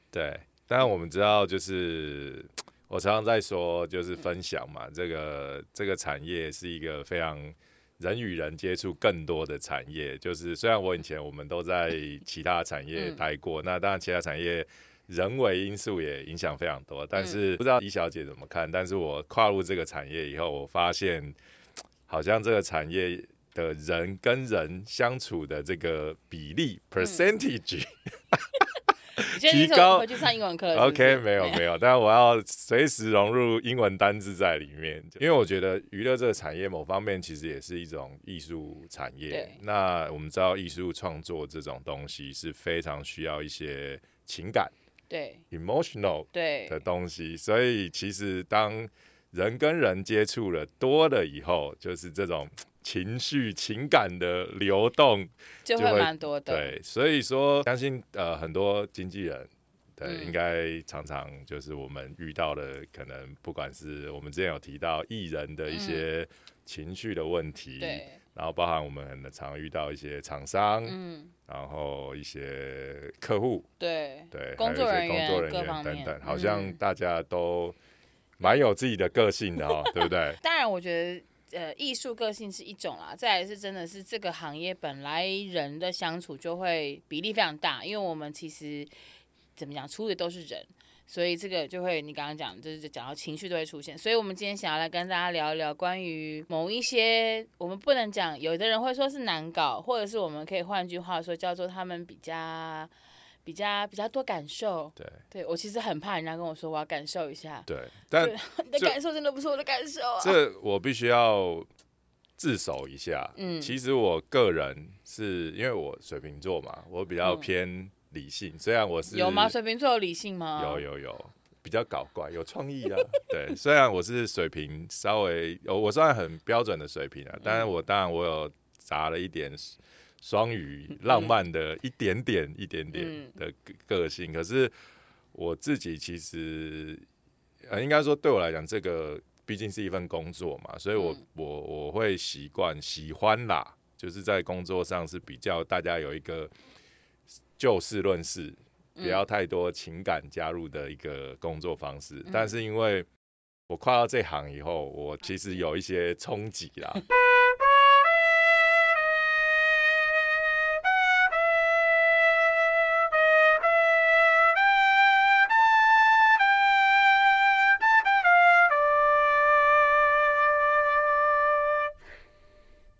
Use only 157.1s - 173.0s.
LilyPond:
\new Staff \with { instrumentName = "trumpet" } { \time 4/4 \tempo 4 = 129 b'4 cis''4 e''2 | dis''1 | fis''4 e''2.~ | e''4 dis''4 e''2 |
g''2 a''2 | g''2. a''8 g''8 | f''4 d''2.~ | d''1 | }